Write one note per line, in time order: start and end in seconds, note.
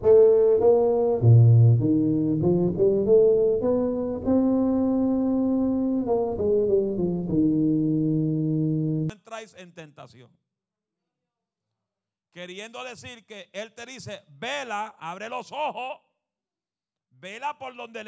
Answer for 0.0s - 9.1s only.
0.02 0.60 A3
0.60 1.20 A#3
1.20 1.79 A#2
1.79 2.40 D#3
2.42 2.72 F3
2.77 3.05 G3
3.05 3.61 A3
3.61 4.21 B3
4.25 6.06 C4
6.06 6.37 A#3
6.38 6.67 G#3
6.67 6.97 G3
6.97 7.28 F3
7.28 9.10 D#3